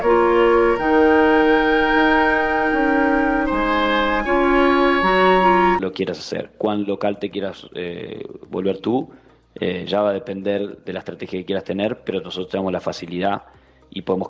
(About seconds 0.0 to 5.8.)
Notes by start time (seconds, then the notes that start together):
0.00 A#3 F4 A#4 C#5
0.77 D#3 D#4 G5
1.94 D#4
2.72 C#4
3.45 G#3 C5 G#5
4.24 C#4 F4 C#5
5.02 F#3 F#4 A#5
5.41 F4